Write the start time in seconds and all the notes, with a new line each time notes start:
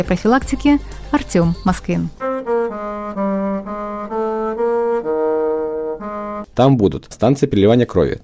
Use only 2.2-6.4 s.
2.20 C4
2.45 A#3
2.69 G#3
3.14 G3
3.65 G#3
4.09 A3
4.56 A#3
5.02 D#3
5.99 G#3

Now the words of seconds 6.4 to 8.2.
Там будут станции переливания крови.